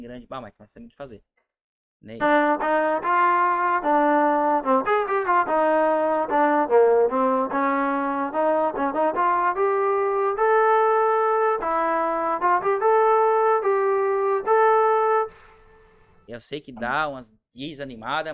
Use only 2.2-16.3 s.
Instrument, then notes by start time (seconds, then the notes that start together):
trombone
2.20 D4
2.61 D#4
3.03 F4
3.82 D4
4.64 C4
4.86 G#4
5.07 G4
5.26 F4
5.47 D#4
6.29 D4
6.68 A#3
7.09 C4
7.51 C#4
8.33 D#4
8.76 C#4
8.94 D#4
9.15 F4
9.55 G4
10.36 A4
11.61 E4
12.41 F4
12.62 G4
12.80 A4
13.62 G4
14.46 A4